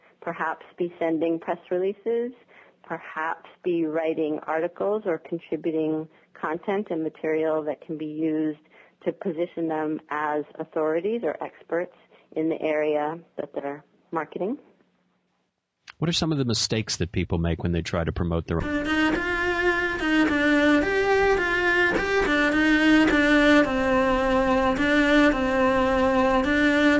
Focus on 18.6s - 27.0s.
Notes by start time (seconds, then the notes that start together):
18.62 D4
18.85 D#4
19.15 F4
19.99 D#4
20.28 D4
20.82 G4
21.38 F4
21.97 G4
22.26 D4
22.52 D#4
23.10 D4
23.64 C4
24.77 D4
25.32 C4
26.44 D4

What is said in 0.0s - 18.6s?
perhaps be sending press releases, perhaps be writing articles or contributing content and material that can be used to position them as authorities or experts in the area that they're marketing. What are some of the mistakes that people make when they try to promote their